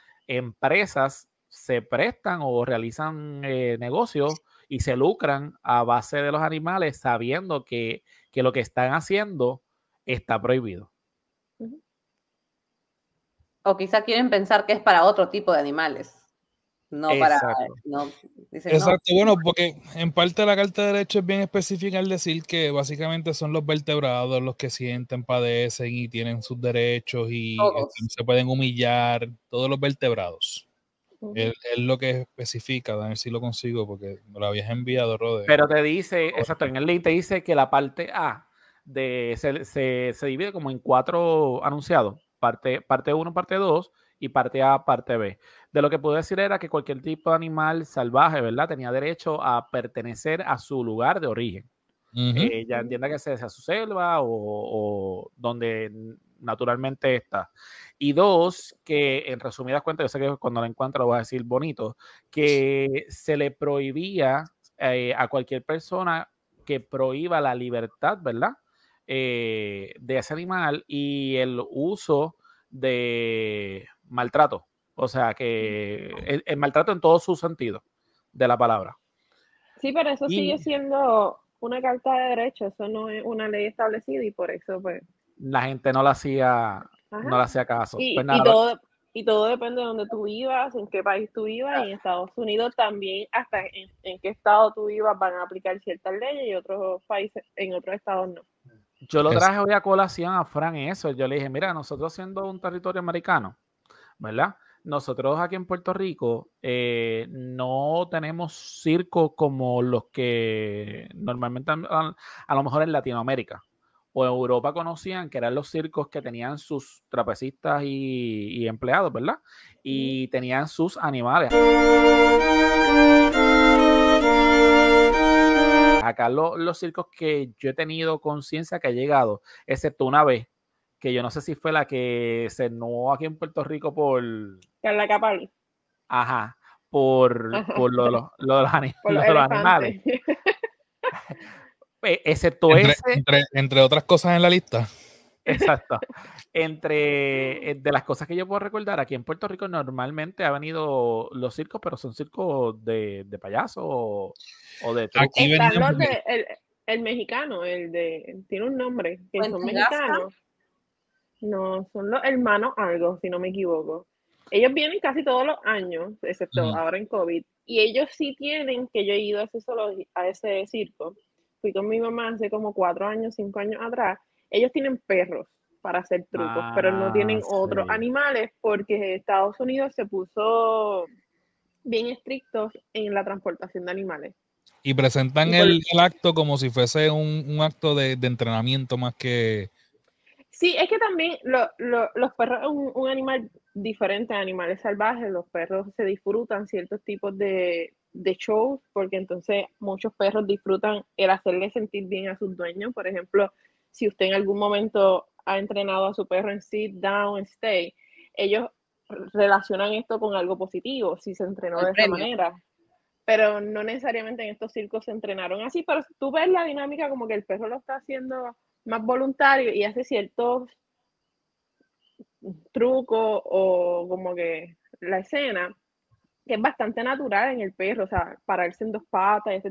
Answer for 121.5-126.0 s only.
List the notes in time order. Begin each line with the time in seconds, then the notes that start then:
121.50 A#3 D4 A#4 F5
122.37 D#4 G5
122.85 D4
123.30 C4 D#4 A4 F5
123.78 D#5
124.19 A#3 D4 A#4 F5
125.12 D#4 G5
125.54 D4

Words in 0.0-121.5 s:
empresas se prestan o realizan eh, negocios y se lucran a base de los animales sabiendo que, que lo que están haciendo está prohibido. O quizá quieren pensar que es para otro tipo de animales. No para. No, Exacto, bueno, porque en parte la Carta de Derechos es bien específica al decir que básicamente son los vertebrados los que sienten, padecen y tienen sus derechos y este, se pueden humillar, todos los vertebrados. es, lo que especifica, a ver si lo consigo porque me lo habías enviado, Rode. Pero te dice, exacto, en el link te dice que la parte A de, se, se, se divide como en cuatro anunciados, parte 1, parte 2 y parte A, parte B. De lo que puedo decir era que cualquier tipo de animal salvaje, ¿verdad? Tenía derecho a pertenecer a su lugar de origen. Eh, ya entienda que sea su selva o, donde naturalmente está. Y dos, que en resumidas cuentas, yo sé que cuando lo encuentro lo voy a decir bonito, que se le prohibía eh, a cualquier persona que prohíba la libertad, ¿verdad? Eh, de ese animal y el uso de maltrato. O sea, que el, el maltrato en todo su sentido de la palabra. Sí, pero eso Y- sigue siendo una carta de derecho, eso no es una ley establecida y por eso, pues. La gente no le hacía, ajá. no le hacía caso. Y, Pues y todo, y todo depende de donde tú vivas, en qué país tú vivas, y en Estados Unidos también, hasta en, en qué estado tú vivas, van a aplicar ciertas leyes y otros países, en otros estados no. Yo lo traje hoy a colación a Fran eso. Yo le dije, mira, nosotros siendo un territorio americano, ¿verdad? Nosotros aquí en Puerto Rico eh, no tenemos circos como los que normalmente a, a lo mejor en Latinoamérica o en Europa conocían, que eran los circos que tenían sus trapecistas y, y empleados, ¿verdad? Y tenían sus animales.